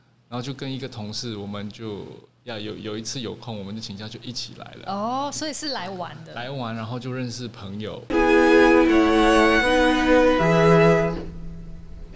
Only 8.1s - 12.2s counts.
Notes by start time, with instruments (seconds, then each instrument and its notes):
8.10 cello B3, viola E4, violin G#4 G#5
8.87 cello A3, violin C#5 F#5
9.61 cello B3, viola D#4, violin B4
10.37 cello E3, viola G#4, violin E5